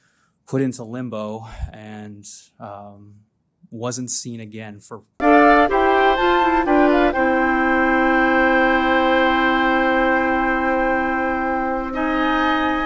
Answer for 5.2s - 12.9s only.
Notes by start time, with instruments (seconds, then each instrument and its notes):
5.20 bassoon D4, clarinet A4, oboe D5, flute F5
5.68 bassoon E4, clarinet G4, oboe C5, flute G5
6.16 clarinet F4, bassoon F4, flute A5
6.41 clarinet E4
6.65 bassoon D4, clarinet F4, oboe B4, flute G5
6.91 flute F5
7.12 bassoon C4, clarinet E4, oboe C5, flute G5
11.93 clarinet D#4, oboe D#5, flute G#5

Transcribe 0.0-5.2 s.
put into limbo and um, wasn't seen again for